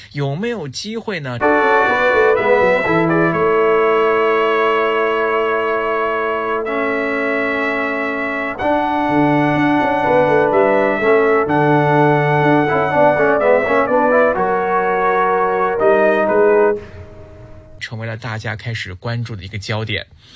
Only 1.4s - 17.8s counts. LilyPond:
<<
  \new Staff \with { instrumentName = "trumpet" } { \time 4/4 \tempo 4 = 125 d''2 e''4. d''8 | cis''1~ | cis''2. e''4~ | e''2. fis''4~ |
fis''2. e''4~ | e''4 fis''2.~ | fis''4 e''4 d''4 cis''4~ | cis''2 dis''4 b'4 | }
  \new Staff \with { instrumentName = "horn" } { \time 4/4 a'4 b'2 a'8 gis'8 | a'1~ | a'1~ | a'1~ |
a'2 b'2 | a'1 | d''4. cis''8 b'4 ais'4~ | ais'2. gis'4 | }
  \new Staff \with { instrumentName = "trombone" } { \time 4/4 fis'2 b4 e'4~ | e'1~ | e'2. cis'4~ | cis'2. d'4~ |
d'1 | cis'4 d'2~ d'8 e'8 | d'8 cis'8 b8 cis'8 d'8 e'8 fis'4~ | fis'2 dis'2 | }
  \new Staff \with { instrumentName = "tuba" } { \time 4/4 d'8 cis'8 b8 a8 gis8 fis8 e4 | a1~ | a1~ | a2. d'4 |
d4 d'8 cis'8 b8 a8 g4 | a4 d2 d'8 cis'8 | b8 a8 gis8 ais8 b4 fis4~ | fis2 g4 gis4 | }
>>